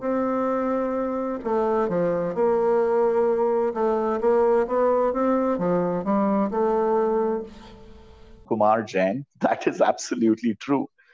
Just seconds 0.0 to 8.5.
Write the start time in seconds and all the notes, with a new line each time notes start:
0.00 C4
1.44 A3
1.88 F3
2.35 A#3
3.73 A3
4.20 A#3
4.67 B3
5.13 C4
5.58 F3
6.04 G3
6.50 A3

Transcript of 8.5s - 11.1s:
Kumar Jain, that is absolutely true.